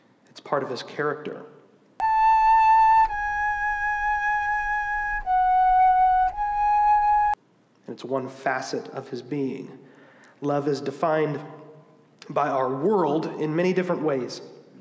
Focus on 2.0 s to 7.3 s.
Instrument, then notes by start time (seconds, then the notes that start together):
flute
2.00 A5
3.08 G#5
5.23 F#5
6.31 G#5